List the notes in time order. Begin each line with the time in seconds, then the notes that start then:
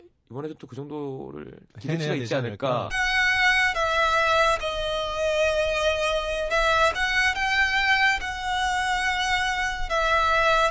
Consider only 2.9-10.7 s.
2.90 F#5
3.74 E5
4.60 D#5
6.50 E5
6.94 F#5
7.35 G5
8.20 F#5
9.89 E5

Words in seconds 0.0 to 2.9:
이번에도 또 그 정도를 기대치가 있지 않을까.